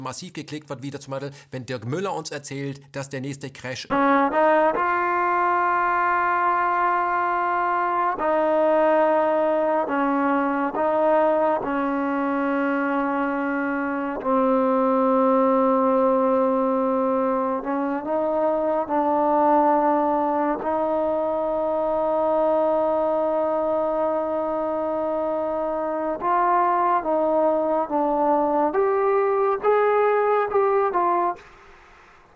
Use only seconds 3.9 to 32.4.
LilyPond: \new Staff \with { instrumentName = "trombone" } { \time 4/4 \tempo 4 = 70 cis'8 dis'8 f'2.~ | f'4 dis'2 cis'4 | dis'4 cis'2. | c'1 |
cis'8 dis'4 d'2 dis'8~ | dis'1~ | dis'2 f'4 dis'4 | d'4 g'4 gis'4 g'8 f'8 | }